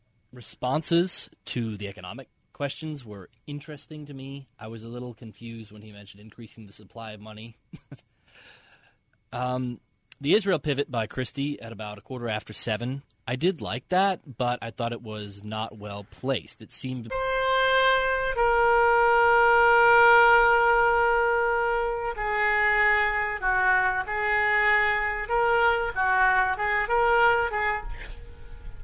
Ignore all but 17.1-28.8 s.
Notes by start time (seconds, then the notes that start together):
17.10 C5
18.35 A#4
22.16 G#4
23.40 F#4
24.06 G#4
25.28 A#4
25.94 F#4
26.57 G#4
26.88 A#4
27.51 G#4